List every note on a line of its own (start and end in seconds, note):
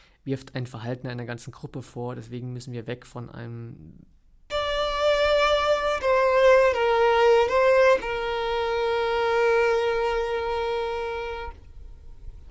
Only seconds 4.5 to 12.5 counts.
4.50 6.00 D5
6.01 6.73 C5
6.73 7.48 A#4
7.48 7.98 C5
8.01 11.51 A#4